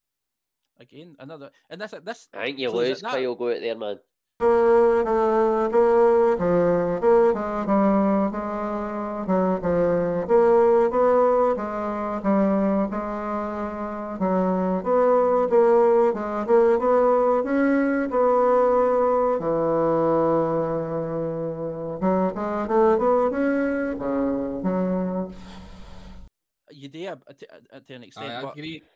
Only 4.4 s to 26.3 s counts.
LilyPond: \new Staff \with { instrumentName = "bassoon" } { \time 4/4 \tempo 4 = 92 ais4 a4 ais4 f4 | ais8 gis8 g4 gis4. fis8 | f4 ais4 b4 gis4 | g4 gis2 fis4 |
b4 ais4 gis8 ais8 b4 | cis'4 b2 e4~ | e2. fis8 gis8 | a8 b8 cis'4 cis4 fis4 | }